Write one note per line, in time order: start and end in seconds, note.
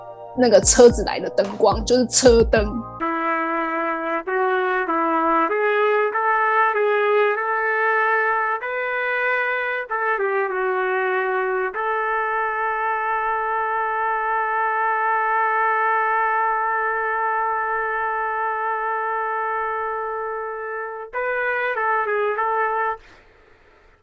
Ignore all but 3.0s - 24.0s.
3.00 4.25 E4
4.26 4.87 F#4
4.87 5.49 E4
5.49 6.12 G#4
6.13 6.74 A4
6.74 7.36 G#4
7.36 8.61 A4
8.61 9.86 B4
9.89 10.18 A4
10.18 10.49 G4
10.49 11.74 F#4
11.74 21.12 A4
21.13 21.75 B4
21.75 22.06 A4
22.06 22.36 G#4
22.36 22.99 A4